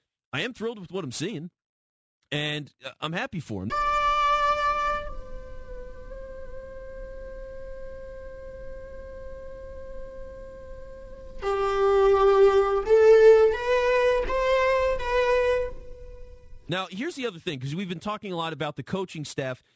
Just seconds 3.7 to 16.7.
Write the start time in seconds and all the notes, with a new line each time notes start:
3.70 D5
5.08 C5
11.42 G4
12.85 A4
13.53 B4
14.28 C5
14.98 B4